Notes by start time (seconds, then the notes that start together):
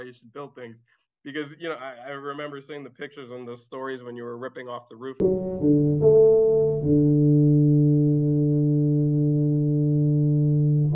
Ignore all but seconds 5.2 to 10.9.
5.20 F#3
5.60 D3
6.00 A3
6.82 D3